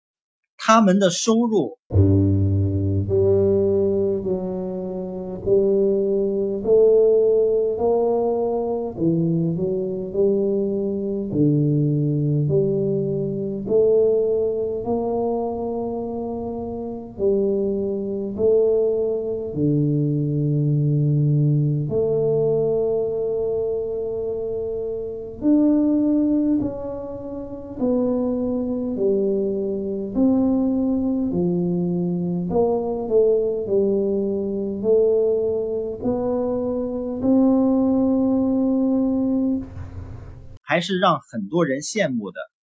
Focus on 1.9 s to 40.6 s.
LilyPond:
\new Staff \with { instrumentName = "tuba" } { \time 4/4 \tempo 4 = 51 g,4 g4 fis4 g4 | a4 ais4 e8 fis8 g4 | d4 g4 a4 ais4~ | ais4 g4 a4 d4~ |
d4 a2. | d'4 cis'4 b4 g4 | c'4 f4 ais8 a8 g4 | a4 b4 c'2 | }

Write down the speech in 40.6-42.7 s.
还是让很多人羡慕的，